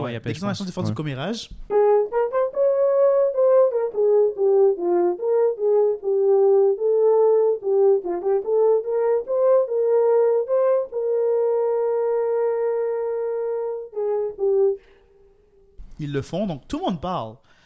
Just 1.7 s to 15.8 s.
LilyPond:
\new Staff \with { instrumentName = "horn" } { \time 4/4 \tempo 4 = 147 gis'4 ais'8 c''8 cis''2 | c''4 ais'8 gis'4 g'4 f'8~ | f'8 ais'4 gis'4 g'4.~ | g'8 a'2 g'4 f'8 |
g'8 a'4 ais'4 c''4 ais'8~ | ais'4. c''4 ais'4.~ | ais'1~ | ais'2 gis'4 g'4 | }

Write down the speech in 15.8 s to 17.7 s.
ils le font. Donc tout le monde parle.